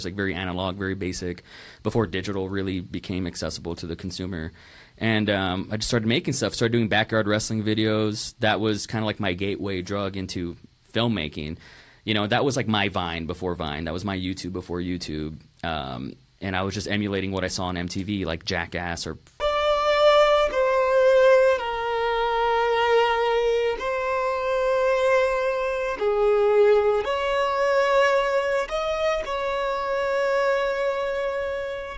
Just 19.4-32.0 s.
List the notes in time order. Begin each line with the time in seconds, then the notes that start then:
19.40 D5
20.51 C5
21.58 A#4
23.78 C5
25.99 G#4
27.04 C#5
28.68 D#5
29.25 C#5